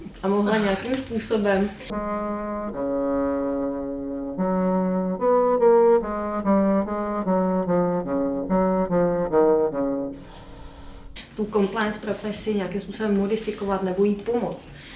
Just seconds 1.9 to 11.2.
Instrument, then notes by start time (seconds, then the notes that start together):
bassoon
1.90 G#3
2.73 C#3
4.37 F#3
5.18 B3
5.59 A#3
6.01 G#3
6.44 G3
6.85 G#3
7.25 F#3
7.66 F3
8.03 C#3
8.49 F#3
8.88 F3
9.30 D#3
9.70 C#3